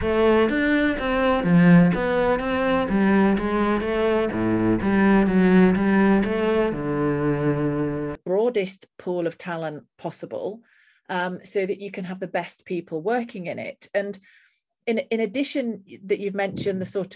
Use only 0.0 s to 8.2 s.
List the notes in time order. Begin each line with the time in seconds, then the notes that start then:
0.01 A3
0.49 D4
0.98 C4
1.43 F3
1.94 B3
2.39 C4
2.89 G3
3.38 G#3
3.81 A3
4.32 A2
4.81 G3
5.26 F#3
5.75 G3
6.24 A3
6.72 D3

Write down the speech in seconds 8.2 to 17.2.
broadest pool of talent possible um, so that you can have the best people working in it. And in, in addition, that you've mentioned the sort